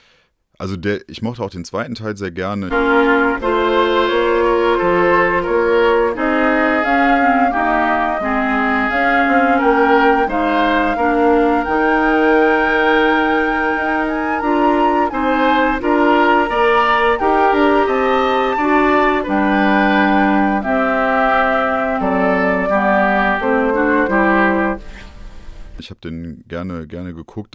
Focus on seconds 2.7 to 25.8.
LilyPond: <<
  \new Staff \with { instrumentName = "flute" } { \time 4/4 \tempo 4 = 87 ais'4 c''4 cis''4 c''4 | cis''4 dis''4 f''4 dis''4~ | dis''4 f''4 g''4 f''4~ | f''4 g''2.~ |
g''8 gis''8 ais''4 gis''4 ais''4~ | ais''4 g''8 ais''8 a''2 | g''2 e''2 | d''2 c''2 | }
  \new Staff \with { instrumentName = "oboe" } { \time 4/4 f'4 c''4. ais'8 a'4 | ais'4 gis'2 g'4 | gis'2 ais'4 c''4 | ais'1~ |
ais'2 c''4 ais'4 | d''4 ais'4 dis''4 d''4 | b'2 g'2 | a'4 g'4. fis'8 g'4 | }
  \new Staff \with { instrumentName = "clarinet" } { \time 4/4 cis'4 f'2.~ | f'4 dis'4 cis'8 c'8 ais4 | c'4 cis'2 dis'4 | d'4 dis'2.~ |
dis'4 f'4 dis'4 f'4 | ais'4 g'2 fis'4 | d'2 c'2~ | c'4 b4 c'8 d'8 e'4 | }
  \new Staff \with { instrumentName = "bassoon" } { \time 4/4 ais4 a4 ais4 f4 | ais4 c'4 cis'4 dis'4 | gis4 cis'8 c'8 ais4 gis4 | ais4 dis2. |
dis'4 d'4 c'4 d'4 | ais4 dis'8 d'8 c'4 d'4 | g2 c'2 | fis4 g4 a4 g4 | }
>>